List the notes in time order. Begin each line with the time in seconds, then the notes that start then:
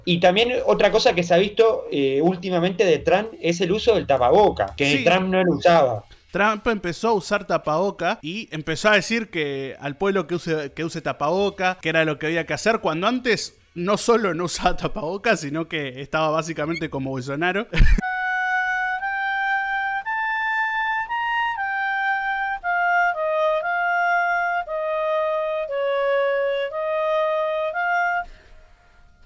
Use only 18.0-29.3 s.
18.00 F#5
19.00 G5
20.04 A5
21.07 A#5
21.56 G5
22.62 F5
23.13 D#5
23.62 F5
24.66 D#5
25.68 C#5
26.70 D#5
27.72 F5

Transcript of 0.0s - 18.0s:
Y también otra cosa que se ha visto eh, últimamente de Trump es el uso del tapaboca, que Trump no lo usaba. Trump empezó a usar tapaboca y empezó a decir que al pueblo que use, que use tapaboca, que era lo que había que hacer, cuando antes no solo no usaba tapabocas, sino que estaba básicamente como Bolsonaro.